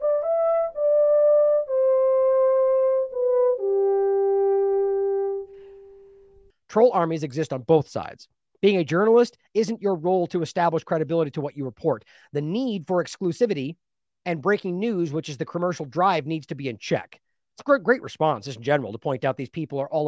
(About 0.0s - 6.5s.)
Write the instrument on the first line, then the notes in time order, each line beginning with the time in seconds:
horn
0.00 D5
0.22 E5
0.74 D5
1.67 C5
3.12 B4
3.58 G4